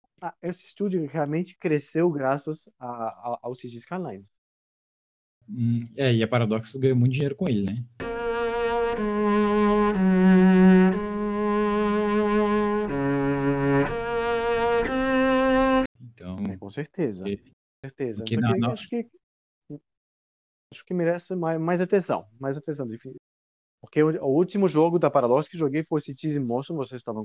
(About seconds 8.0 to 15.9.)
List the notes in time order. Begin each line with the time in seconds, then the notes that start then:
8.00 A#3
8.97 G#3
9.94 F#3
10.92 G#3
12.88 C#3
13.87 A#3
14.87 C4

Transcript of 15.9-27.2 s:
Então. É, com certeza. porque- Com certeza. porque acho que acho que merece mais, mais atenção, mais atenção. Porque o, o último jogo da Paradox que joguei foi Cities in Motion, vocês estavam